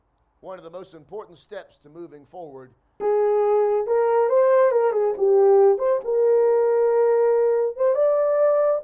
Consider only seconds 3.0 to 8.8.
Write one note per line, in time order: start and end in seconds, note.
3.00 3.86 G#4
3.86 4.29 A#4
4.29 4.71 C5
4.71 4.92 A#4
4.92 5.13 G#4
5.17 5.78 G4
5.78 6.00 C5
6.04 7.76 A#4
7.76 7.94 C5
7.94 8.81 D5